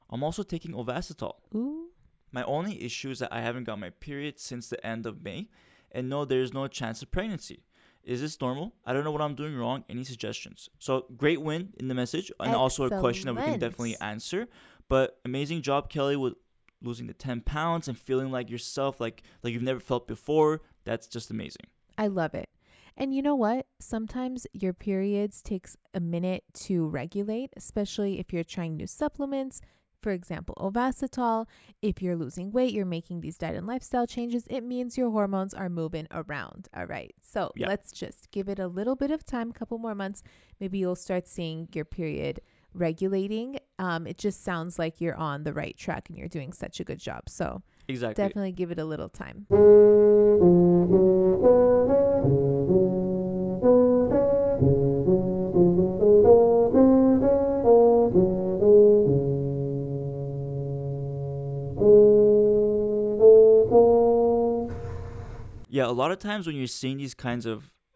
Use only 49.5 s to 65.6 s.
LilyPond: \new Staff \with { instrumentName = "tuba" } { \time 4/4 \tempo 4 = 127 gis2 f4 fis4 | b4 cis'8. cis4 fis4~ fis16~ | fis8. b4 cis'4 cis4 fis16~ | fis8. f8 fis8 gis8 ais4 c'8.~ |
c'16 cis'4 ais4 fis4 gis8.~ | gis16 cis2.~ cis8.~ | cis2 gis2~ | gis4 a4 ais2 | }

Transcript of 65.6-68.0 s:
Yeah, a lot of times when you're seeing these kinds of